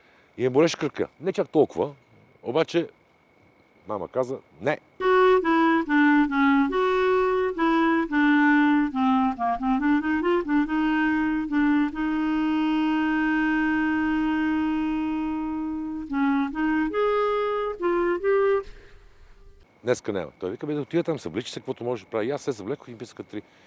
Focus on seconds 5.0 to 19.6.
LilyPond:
\new Staff \with { instrumentName = "clarinet" } { \time 4/4 \tempo 4 = 141 fis'4 e'4 d'4 cis'4 | fis'2 e'4~ e'16 d'8.~ | d'4~ d'16 c'4 ais8 c'8 d'8 dis'16~ | dis'16 f'8 d'8 dis'2 d'8.~ |
d'16 dis'2.~ dis'8.~ | dis'1~ | dis'2 cis'4 dis'4 | gis'2 f'4 g'4 | }